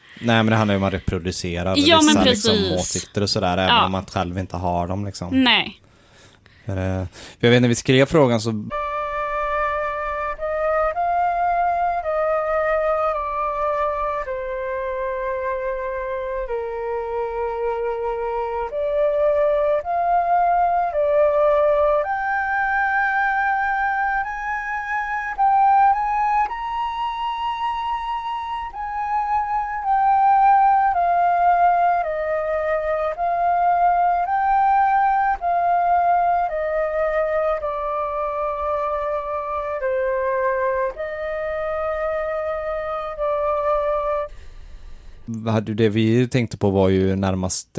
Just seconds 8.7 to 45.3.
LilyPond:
\new Staff \with { instrumentName = "flute" } { \time 4/4 \tempo 4 = 54 d''4. dis''8 f''4 dis''4 | d''4 c''2 ais'4~ | ais'4 d''4 f''4 d''4 | g''2 gis''4 g''8 gis''8 |
ais''2 gis''4 g''4 | f''4 dis''4 f''4 g''4 | f''4 dis''4 d''2 | c''4 dis''2 d''4 | }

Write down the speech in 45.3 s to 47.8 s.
hade det vi tänkte på var ju närmast